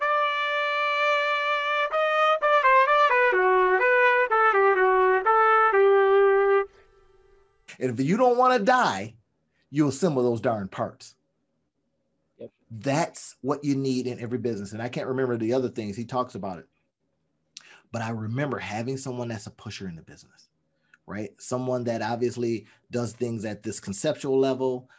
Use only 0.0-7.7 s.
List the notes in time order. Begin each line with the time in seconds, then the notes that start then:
0.00 D5
1.91 D#5
2.41 D5
2.63 C5
2.86 D5
3.10 B4
3.32 F#4
3.79 B4
4.30 A4
4.53 G4
4.75 F#4
5.25 A4
5.72 G4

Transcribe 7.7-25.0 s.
And if you don't want to die, you assemble those darn parts. That's what you need in every business. And I can't remember the other things he talks about it, but I remember having someone that's a pusher in the business right? Someone that obviously does things at this conceptual level.